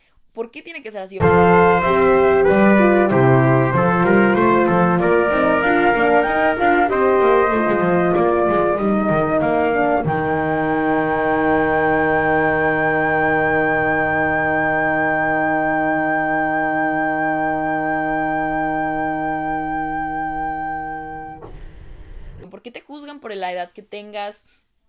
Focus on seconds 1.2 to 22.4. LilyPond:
<<
  \new Staff \with { instrumentName = "flute" } { \time 4/4 \tempo 4 = 95 f''4 e''4 d''4 c''4~ | c''2 d''4 f''4 | g''8 f''8 dis''2 d''4 | dis''4 f''4 g''2~ |
g''1~ | g''1~ | g''1~ | g''1 | }
  \new Staff \with { instrumentName = "trumpet" } { \time 4/4 c''2 b'4 g'4 | a'8 ais'8 c''8 a'8 ais'2~ | ais'4 c''2 ais'4~ | ais'1~ |
ais'1~ | ais'1~ | ais'1~ | ais'1 | }
  \new Staff \with { instrumentName = "horn" } { \time 4/4 a'4 g'4. f'8 e'4 | f'2~ f'8 dis'8 f'8 d'8 | dis'8 f'8 g'4 f'2 | dis'4. d'8 dis'2~ |
dis'1~ | dis'1~ | dis'1~ | dis'1 | }
  \new Staff \with { instrumentName = "double bass" } { \time 4/4 f4 c'4 g4 c4 | f8 g8 a8 f8 ais8 c'8 d'8 ais8 | dis'8 d'8 c'8 ais8 a16 gis16 f8 ais8 gis8 | g8 dis8 ais4 dis2~ |
dis1~ | dis1~ | dis1~ | dis1 | }
>>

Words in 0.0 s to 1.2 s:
¿Por qué tiene que ser así?